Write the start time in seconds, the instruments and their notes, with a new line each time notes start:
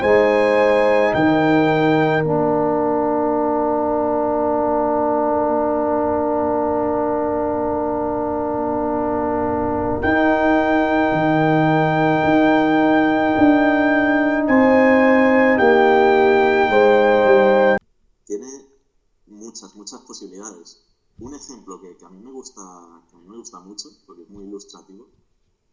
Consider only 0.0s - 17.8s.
0.00 tuba G#3, trombone D#4, horn C5, trumpet G#5
1.14 tuba D#3, horn A#4, trumpet G5
2.22 tuba A#3, trombone D4, trumpet F5
10.02 trombone D#4, tuba D#4, trumpet G5
11.12 tuba D#3
12.23 tuba D#4
13.37 tuba D4
14.47 tuba C4, horn C5, trumpet G#5
15.57 tuba A#3, horn G4, trumpet G5
16.69 tuba G#3, horn C5
17.24 tuba G3